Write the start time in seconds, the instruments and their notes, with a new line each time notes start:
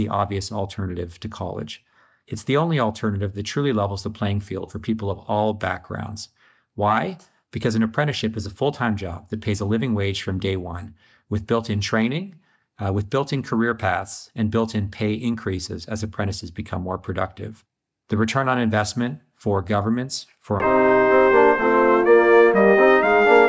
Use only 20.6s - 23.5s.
20.60 bassoon C3, trombone D#4, horn G4, trumpet C5
21.09 bassoon C4
21.30 bassoon A#3, trombone D4
21.58 bassoon A3, trombone C4, horn F4
22.04 trombone A#3, bassoon A#3, trumpet D5
22.53 bassoon G3, horn G4, trumpet D#5
22.76 bassoon C4, trombone D#4
23.02 bassoon G#3, horn G#4, trumpet F5
23.25 bassoon A#3, trombone D4